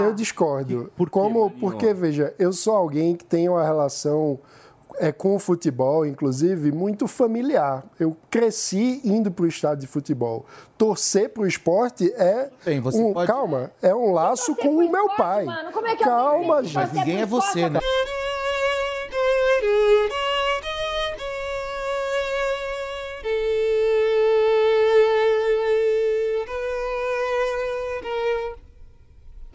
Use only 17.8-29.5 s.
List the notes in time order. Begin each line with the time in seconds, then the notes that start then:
17.80 C5
18.05 C#5
19.12 C5
19.61 G#4
20.09 C#5
20.62 D#5
21.18 C#5
23.23 A4
26.46 B4
28.02 A#4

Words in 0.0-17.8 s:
Eu discordo. Por Como, porque, veja, eu sou alguém que tem uma relação é, com o futebol, inclusive, muito familiar. Eu cresci indo para o estádio de futebol. Torcer para o esporte é Bem, você um, pode- calma, é um laço com o meu esporte, pai. mano, como é que calma, gente. torcer ninguém é você, esporte né?